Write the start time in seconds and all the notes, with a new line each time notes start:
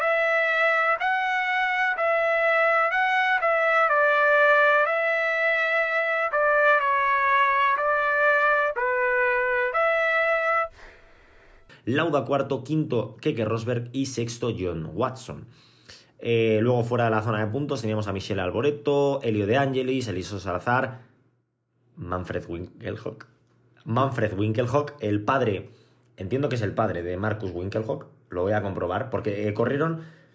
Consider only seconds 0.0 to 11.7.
0.00 E5
0.99 F#5
1.97 E5
2.91 F#5
3.41 E5
3.89 D5
4.86 E5
6.32 D5
6.80 C#5
7.76 D5
8.76 B4
9.73 E5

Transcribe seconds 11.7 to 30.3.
Lauda cuarto, quinto Keke Rosberg y sexto John Watson. Eh, luego fuera de la zona de puntos teníamos a Michelle Alboreto, Elio de Angelis, Eliso Salazar, Manfred Winkelhock. Manfred Winkelhock, el padre, entiendo que es el padre de Marcus Winkelhock, lo voy a comprobar, porque eh, corrieron